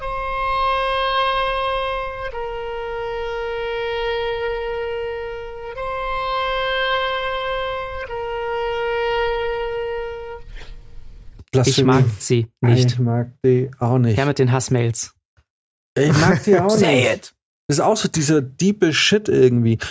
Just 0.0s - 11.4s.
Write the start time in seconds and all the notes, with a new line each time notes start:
0.00 C5
2.32 A#4
5.75 C5
8.08 A#4